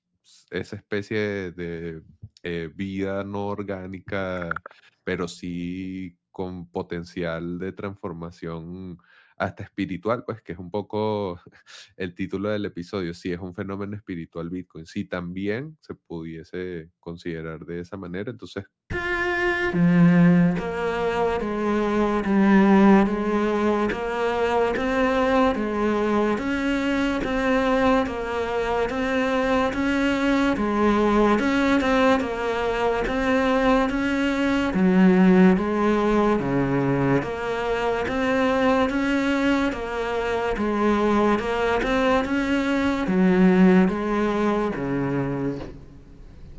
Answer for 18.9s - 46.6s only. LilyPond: \new Staff \with { instrumentName = "cello" } { \time 4/4 \tempo 4 = 72 f'4 f4 ais4 gis4 | g4 gis4 ais4 c'4 | gis4 cis'4 c'4 ais4 | c'4 cis'4 gis4 cis'8 c'8 |
ais4 c'4 cis'4 fis4 | gis4 cis4 ais4 c'4 | cis'4 ais4 gis4 ais8 c'8 | cis'4 fis4 gis4 cis4 | }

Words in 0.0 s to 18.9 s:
esa especie de, eh, vida no orgánica, pero sí con potencial de transformación hasta espiritual, pues que es un poco el título del episodio, si es un fenómeno espiritual Bitcoin, si también se pudiese considerar de esa manera, entonces,